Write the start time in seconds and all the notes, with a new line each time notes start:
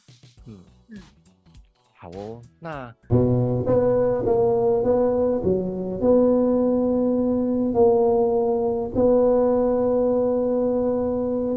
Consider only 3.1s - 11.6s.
3.10 B2
3.66 B3
4.26 A#3
4.83 B3
5.43 F#3
6.00 B3
7.74 A#3
8.95 B3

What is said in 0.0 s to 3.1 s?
嗯嗯。好哦，那